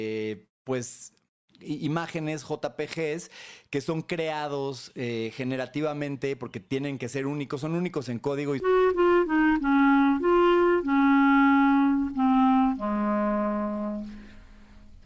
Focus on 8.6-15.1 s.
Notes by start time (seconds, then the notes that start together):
8.60 F#4
8.94 F4
9.25 D#4
9.60 C#4
10.20 F4
10.83 C#4
12.14 C4
12.76 G#3